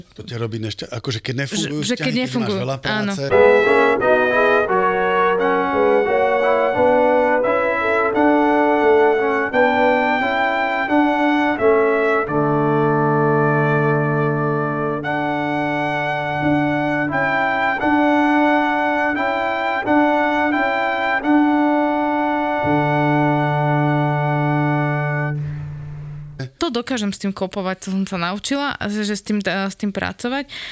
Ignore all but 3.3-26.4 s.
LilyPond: <<
  \new Staff \with { instrumentName = "trumpet" } { \time 4/4 \tempo 4 = 87 e''4 dis''4 cis''4 fis''4~ | fis''2 e''4 fis''4~ | fis''4 g''2 fis''4 | e''4 d''2.~ |
d''4 fis''2. | g''4 fis''2 g''4 | fis''4 g''4 fis''2~ | fis''1 | }
  \new Staff \with { instrumentName = "horn" } { \time 4/4 gis'4 fis'8 gis'8 ais'4. b'8 | cis''4 b'4. a'4.~ | a'4 b'4 a'2~ | a'1~ |
a'1~ | a'1~ | a'1~ | a'1 | }
  \new Staff \with { instrumentName = "trombone" } { \time 4/4 b8 cis'8 dis'8 e'8 fis'4 cis'4 | fis'8 e'8 d'4 e'4 d'4~ | d'8 cis'8 d'4 e'4 d'4 | cis'4 a2.~ |
a4 d'2. | e'4 d'2 e'4 | d'4 e'4 d'2~ | d'1 | }
  \new Staff \with { instrumentName = "tuba" } { \time 4/4 gis8 ais8 b4 fis4. gis8 | ais4 b4 cis'4 d'4 | a4 b4 cis'4 d'4 | a4 d2.~ |
d2. d'4 | cis'4 d'2 cis'4 | d'4 cis'4 d'2 | d1 | }
>>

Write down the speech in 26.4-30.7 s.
to dokážem s tým kopovať, to som sa naučila, že, že s, tým, s tým pracovať,